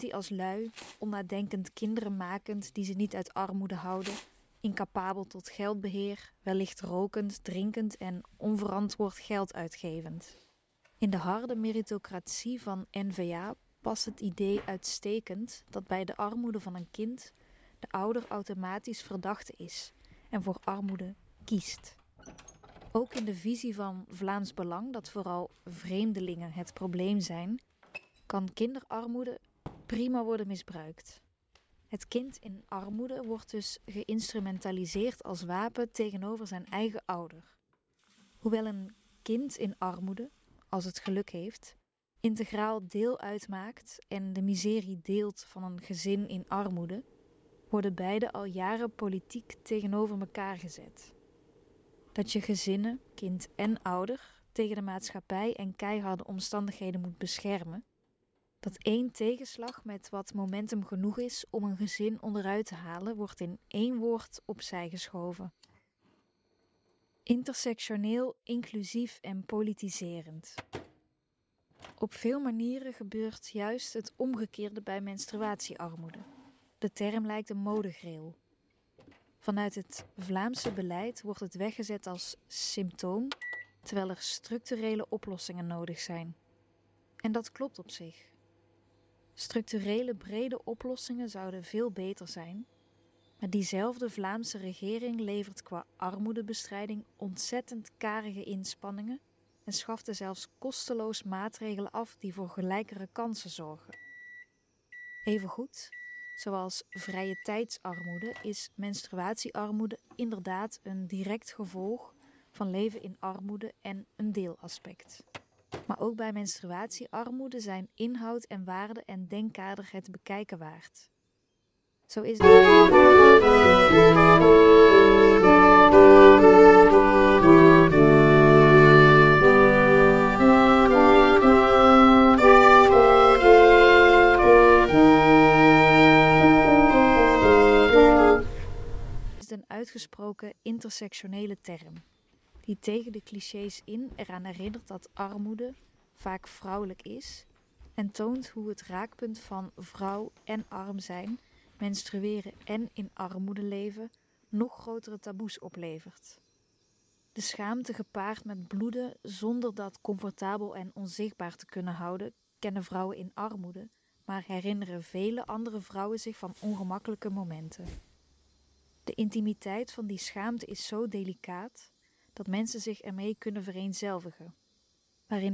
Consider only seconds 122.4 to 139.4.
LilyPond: <<
  \new Staff \with { instrumentName = "oboe" } { \time 4/4 \tempo 4 = 120 cis''4 d''4 e''4. d''8 | cis''2 d''4 b'4 | a'4 b'4 cis''4 d''4~ | d''1 |
e''4 f''4 e''2 | d''4 e''4 f''2 | d''4 g''2.~ | g''2 f''2 | }
  \new Staff \with { instrumentName = "viola" } { \time 4/4 a'8 gis'8 fis'4 b'4 a'8 gis'8 | a'2. g'4 | a'4 g'2 fis'4~ | fis'2 g'2~ |
g'1 | d''4 c''2. | ais'1~ | ais'4 c''2 ais'8 gis'8 | }
  \new Staff \with { instrumentName = "saxophone" } { \time 4/4 fis'8 e'8 d'8 cis'8 b4 e'4~ | e'2 d'2~ | d'2 e'4 a4~ | a2 b2 |
c'4 d'4 c'2 | g'2 f'2~ | f'4 dis'2.~ | dis'2. d'4 | }
  \new Staff \with { instrumentName = "tuba" } { \time 4/4 fis4 b8 a8 gis8 fis8 e4 | a4 g4 fis4 g4 | fis4 g4 e4 d4~ | d2 g2 |
c'4 b4 c'2 | b4 ais4 a2 | ais4 dis2. | dis'8 d'8 c'8 ais8 gis4 ais4 | }
>>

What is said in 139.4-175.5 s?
het een uitgesproken intersectionele term, die tegen de clichés in eraan herinnert dat armoede vaak vrouwelijk is en toont hoe het raakpunt van vrouw en arm zijn, menstrueren en in armoede leven nog grotere taboes oplevert. De schaamte gepaard met bloeden zonder dat comfortabel en onzichtbaar te kunnen houden, kennen vrouwen in armoede, maar herinneren vele andere vrouwen zich van ongemakkelijke momenten. De intimiteit van die schaamte is zo delicaat dat mensen zich ermee kunnen vereenzelvigen. Waarin